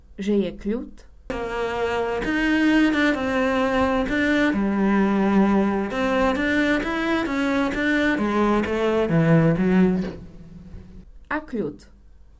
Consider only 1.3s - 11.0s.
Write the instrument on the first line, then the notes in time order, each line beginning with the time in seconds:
cello
1.30 A#3
2.24 D#4
2.93 D4
3.14 C4
4.08 D4
4.53 G3
5.91 C4
6.35 D4
6.83 E4
7.26 C#4
7.74 D4
8.18 G#3
8.65 A3
9.09 E3
9.57 F#3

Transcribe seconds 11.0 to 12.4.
a kľud.